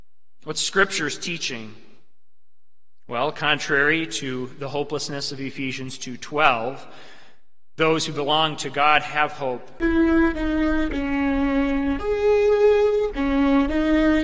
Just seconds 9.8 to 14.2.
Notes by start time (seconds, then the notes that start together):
9.80 E4
10.35 D#4
10.91 C#4
11.99 G#4
13.15 C#4
13.68 D#4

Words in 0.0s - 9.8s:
What's Scripture's teaching? Well, contrary to the hopelessness of Ephesians 2:12, those who belong to God have hope.